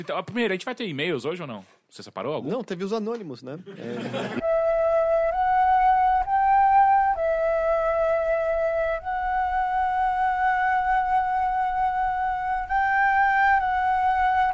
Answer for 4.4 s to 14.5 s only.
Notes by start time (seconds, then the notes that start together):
4.40 E5
5.31 F#5
6.25 G5
7.15 E5
8.99 F#5
12.68 G5
13.59 F#5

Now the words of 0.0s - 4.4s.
Então, primeiro, a gente vai ter e-mails hoje ou não? Você separou algum? Não, teve os anônimos, né?